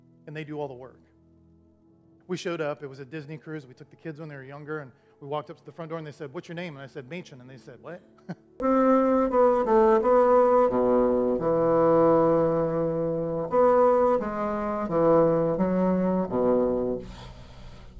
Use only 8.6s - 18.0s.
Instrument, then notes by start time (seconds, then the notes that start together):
bassoon
8.60 C4
9.30 B3
9.65 A3
10.01 B3
10.69 B2
11.38 E3
13.49 B3
14.19 G#3
14.88 E3
15.57 F#3
16.28 B2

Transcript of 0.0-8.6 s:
and they do all the work. We showed up. It was a Disney cruise. We took the kids when they were younger, and we walked up to the front door, and they said, What's your name? And I said, Machen. And they said, What?